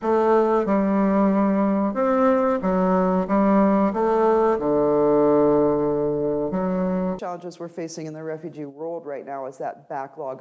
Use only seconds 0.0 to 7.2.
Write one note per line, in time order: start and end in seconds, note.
0.01 0.65 A3
0.65 1.94 G3
1.94 2.59 C4
2.62 3.27 F#3
3.27 3.92 G3
3.93 4.58 A3
4.58 6.50 D3
6.50 7.16 F#3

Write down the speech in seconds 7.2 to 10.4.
challenges we're facing in the refugee world right now is that backlog